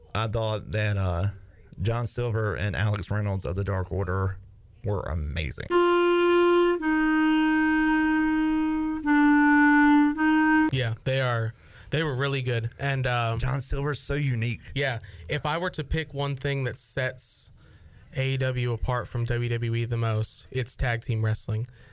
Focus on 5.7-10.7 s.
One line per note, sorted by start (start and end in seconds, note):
5.70 6.79 F4
6.79 9.01 D#4
9.03 10.14 D4
10.14 10.69 D#4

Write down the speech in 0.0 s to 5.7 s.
I thought that uh, John Silver and Alex Reynolds of the Dark Order were amazing.